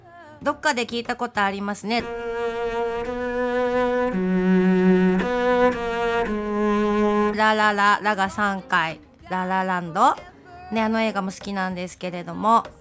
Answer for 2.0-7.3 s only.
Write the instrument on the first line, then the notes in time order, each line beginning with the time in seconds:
cello
2.00 A#3
3.05 B3
4.12 F#3
5.22 B3
5.72 A#3
6.26 G#3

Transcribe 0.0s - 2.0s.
どっかで聞いたことありますね。